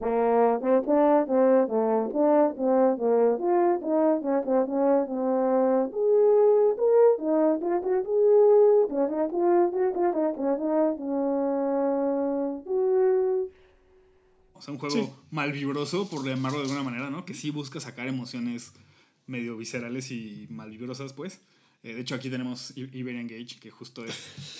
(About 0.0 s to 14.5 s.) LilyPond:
\new Staff \with { instrumentName = "horn" } { \time 4/4 \tempo 4 = 142 ais4. c'8 d'4 c'4 | a4 d'4 c'4 ais4 | f'4 dis'4 cis'8 c'8 cis'4 | c'2 gis'2 |
ais'4 dis'4 f'8 fis'8 gis'4~ | gis'4 cis'8 dis'8 f'4 fis'8 f'8 | dis'8 cis'8 dis'4 cis'2~ | cis'2 fis'2 | }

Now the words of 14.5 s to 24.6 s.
O sea, un juego Sí. malvibroso, por llamarlo de alguna manera, ¿no? Que sí busca sacar emociones medio viscerales y malvibrosas, pues. Eh, de hecho, aquí tenemos Iberian Gage, que justo es...